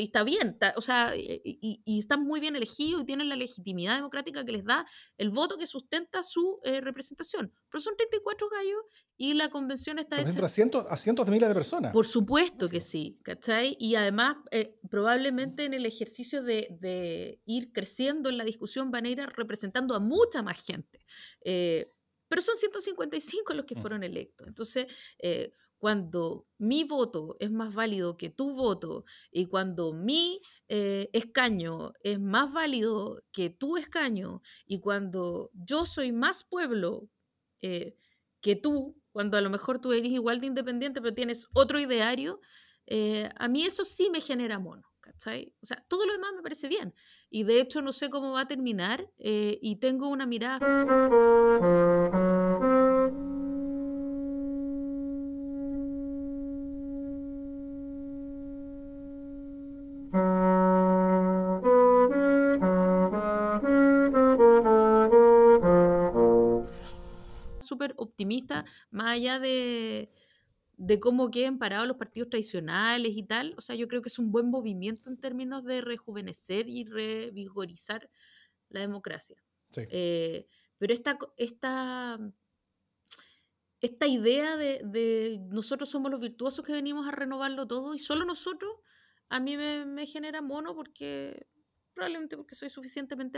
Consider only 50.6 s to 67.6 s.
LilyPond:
\new Staff \with { instrumentName = "bassoon" } { \time 4/4 \tempo 4 = 120 cis'8 c'8 ais4 f4 fis4 | c'4 cis'2.~ | cis'1~ | cis'1~ |
cis'2. fis4~ | fis2 b4 cis'4 | fis4 gis4 cis'4 c'8 ais8 | a4 ais4 f4 ais,4 | }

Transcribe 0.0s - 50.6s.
está bien, o sea, y, están muy bien elegidos y tienen la legitimidad democrática que les da el voto que sustenta su eh, representación. Pero son 34 gallos y la convención está hecha... A cientos, a cientos de miles de personas. Por supuesto que sí, ¿cachai? Y además, eh, probablemente en el ejercicio de, ir creciendo en la discusión van a ir representando a mucha más gente. Eh, pero son 155 los que mm. fueron electos. Entonces, cuando mi voto es más válido que tu voto y cuando mi eh, escaño es más válido que tu escaño y cuando yo soy más pueblo eh, que tú, cuando a lo mejor tú eres igual de independiente pero tienes otro ideario, eh, a mí eso sí me genera mono. ¿cachai? O sea, todo lo demás me parece bien. Y de hecho no sé cómo va a terminar y tengo una mirada